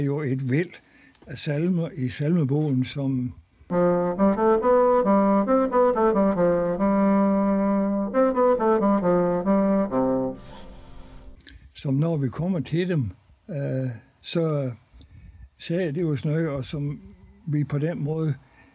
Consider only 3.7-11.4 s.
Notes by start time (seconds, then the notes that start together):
3.70 F3
4.17 G3
4.36 A3
4.61 B3
5.04 G3
5.45 C4
5.71 B3
5.94 A3
6.13 G3
6.35 F3
6.78 G3
8.13 C4
8.33 B3
8.58 A3
8.79 G3
9.01 F3
9.44 G3
9.89 C3